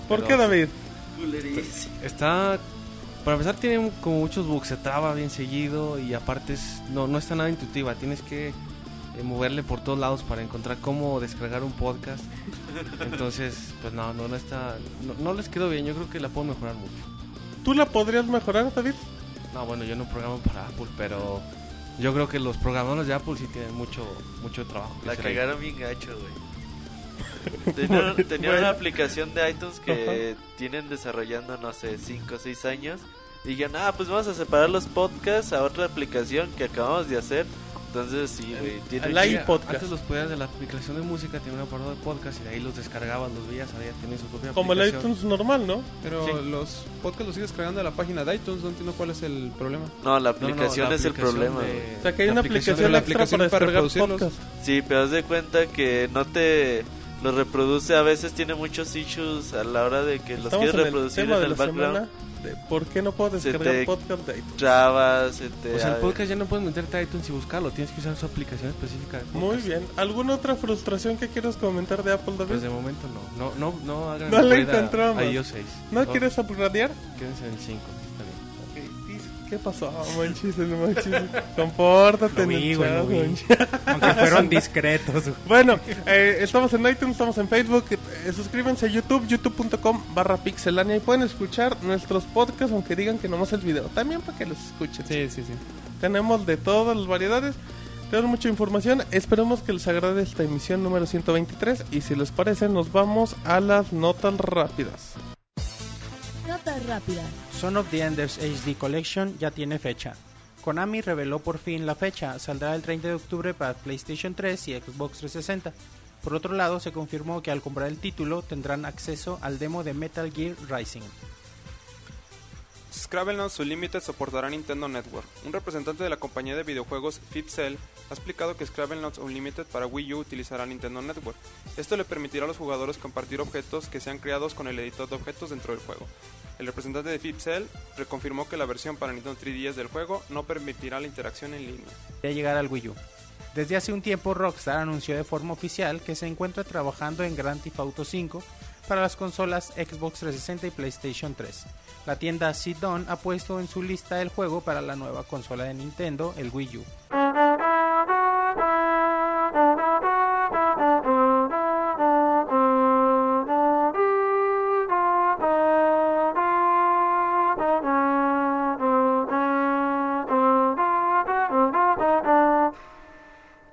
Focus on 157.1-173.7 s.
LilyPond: \new Staff \with { instrumentName = "trombone" } { \time 4/4 \tempo 4 = 123 cis'8 d'8 e'4 fis'4 e'4~ | e'4 d'8 e'8 fis'4 e'8 d'8 | c'4 e'4 d'4 c'4~ | c'4 d'4 g'2 |
f'4 dis'2 f'4~ | f'4. dis'8 cis'2 | c'4 cis'2 c'4 | f'4 fis'8 c'8 f'8 dis'8 d'4 | }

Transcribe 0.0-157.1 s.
¿Por qué, David? Está. Para empezar, tiene como muchos bugs, se traba bien seguido y aparte es, no, no está nada intuitiva. Tienes que eh, moverle por todos lados para encontrar cómo descargar un podcast. Entonces, pues no, no, no está. No, no les quedó bien, yo creo que la puedo mejorar mucho. ¿Tú la podrías mejorar, David? No, bueno, yo no programo para Apple, pero yo creo que los programadores de Apple sí tienen mucho, mucho trabajo. que La ahí. cagaron bien gacho, güey. Tenían, tenían Bueno. una aplicación de iTunes que tienen desarrollando, no sé, 5 o 6 años. Y dijeron, ah, pues vamos a separar los podcasts a otra aplicación que acabamos de hacer. Entonces, sí, güey. Sí, iPodcast. Antes los podías de la aplicación de música, tenía un apartado de podcast y de ahí los descargabas, los veías, ya tienen su propia Como el iTunes normal, ¿no? Pero Sí. los podcasts los sigues cargando de la página de iTunes, no entiendo cuál es el problema. No, la No, no, aplicación la es el problema, de-. O sea, que hay la una aplicación de la extra aplicación para para reproducirlos. podcast. Sí, pero haz de cuenta que no te lo reproduce. A veces tiene muchos issues a la hora de que los quieres en el reproducir tema en de el la background. semana. De por qué no puedo Se descargar te- podcast de iTunes. Trabas, se te- O sea, el podcast ya no puedes meterte a iTunes y buscarlo, tienes que usar su aplicación específica. de podcast. Muy bien. ¿Alguna otra frustración que quieras comentar de Apple, David? Pues de momento no. No, no, no hagan No la encontramos. A iOS 6. ¿No quieres upgradear? Quédense en el 5, ¿Qué pasó, Monchis? El Monchis. Compórtate Lo vi, güey, lo vi. Aunque fueron discretos. Bueno, eh, estamos en iTunes, estamos en Facebook. eh, suscríbanse a YouTube, youtube.com barra pixelania y pueden escuchar nuestros podcasts, aunque digan que nomás el video. También para que los escuchen. Sí, sí, sí. Tenemos de todas las variedades. Tenemos mucha información. Esperemos que les agrade esta emisión número 123. Y si les parece, nos vamos a las notas rápidas. Son of the Enders HD Collection ya tiene fecha. Konami reveló por fin la fecha, saldrá el 30 de octubre para PlayStation 3 y Xbox 360. Por otro lado, se confirmó que al comprar el título tendrán acceso al demo de Metal Gear Rising. Scrabble Unlimited soportará Nintendo Network. Un representante de la compañía de videojuegos FitCell ha explicado que Scrabble Unlimited para Wii U utilizará Nintendo Network. Esto le permitirá a los jugadores compartir objetos que sean creados con el editor de objetos dentro del juego. El representante de FitCell reconfirmó que la versión para Nintendo 3DS del juego no permitirá la interacción en línea. ya llegar al Wii U. Desde hace un tiempo Rockstar anunció de forma oficial que se encuentra trabajando en Grand Theft Auto 5 para las consolas Xbox 360 y PlayStation 3. La tienda Sidon ha puesto en su lista el juego para la nueva consola de Nintendo, el Wii U.